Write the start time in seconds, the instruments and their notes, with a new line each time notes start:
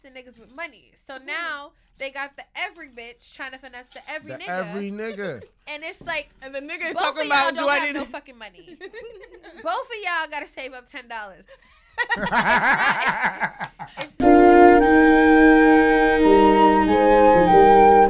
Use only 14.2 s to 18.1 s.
14.20 tuba D4, viola F4, horn A#4, flute F5
14.79 viola D#4, tuba D#4, flute G5
16.22 tuba G3, flute A#5
16.86 tuba G#3, horn C5, flute G#5
17.34 tuba F3
17.46 tuba G3, horn A#4, flute G5